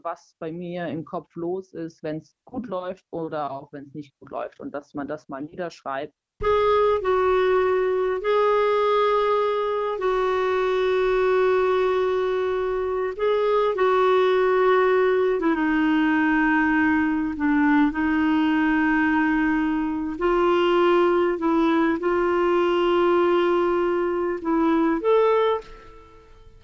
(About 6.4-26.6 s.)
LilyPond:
\new Staff \with { instrumentName = "clarinet" } { \time 4/4 \tempo 4 = 100 gis'4 fis'2 gis'4~ | gis'2 fis'2~ | fis'2.~ fis'16 gis'8.~ | gis'16 fis'2~ fis'8. e'16 dis'8.~ |
dis'2~ dis'16 d'4 dis'8.~ | dis'2. f'4~ | f'4 e'4 f'2~ | f'2 e'4 a'4 | }